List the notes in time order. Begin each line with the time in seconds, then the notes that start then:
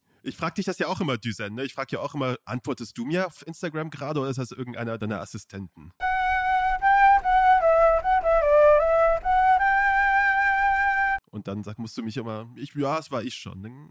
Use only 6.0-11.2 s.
6.00 F#5
6.81 G5
7.22 F#5
7.61 E5
8.02 F#5
8.23 E5
8.41 D5
8.79 E5
9.23 F#5
9.59 G5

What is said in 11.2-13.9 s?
Und dann sag, musst du mich immer, ich, ja, es war ich schon.